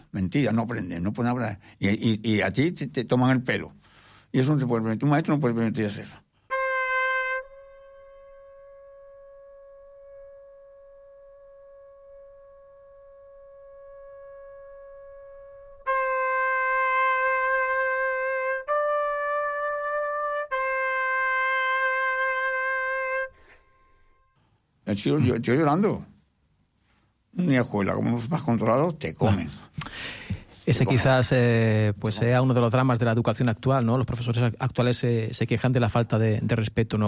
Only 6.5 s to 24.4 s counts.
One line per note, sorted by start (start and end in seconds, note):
6.50 7.41 C5
7.41 15.85 C#5
15.86 18.67 C5
18.67 20.50 D5
20.50 23.32 C5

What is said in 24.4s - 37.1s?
El chico, yo estoy llorando. Ni escuela, como los más controlados, te comen. Ese quizás eh, pues sea uno de los dramas de la educación actual, ¿no? Los profesores actuales se, se quejan de la falta de, de respeto, ¿no?